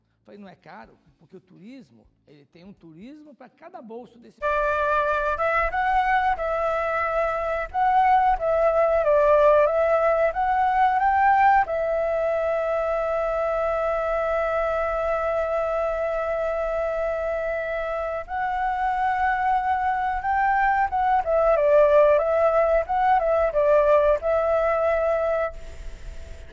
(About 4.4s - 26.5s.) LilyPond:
\new Staff \with { instrumentName = "flute" } { \time 4/4 \tempo 4 = 91 d''4. e''8 fis''4 e''4~ | e''4 fis''4 e''4 d''4 | e''4 fis''4 g''4 e''4~ | e''1~ |
e''1~ | e''4 fis''2. | g''4 fis''8 e''8 d''4 e''4 | fis''8 e''8 d''4 e''2 | }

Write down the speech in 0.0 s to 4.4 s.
Falei, não é caro, porque o turismo, ele tem um turismo para cada bolso desse